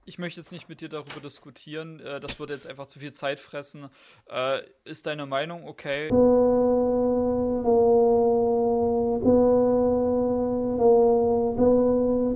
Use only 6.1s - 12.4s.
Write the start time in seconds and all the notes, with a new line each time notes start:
6.10 B3
7.64 A#3
9.24 B3
10.78 A#3
11.57 B3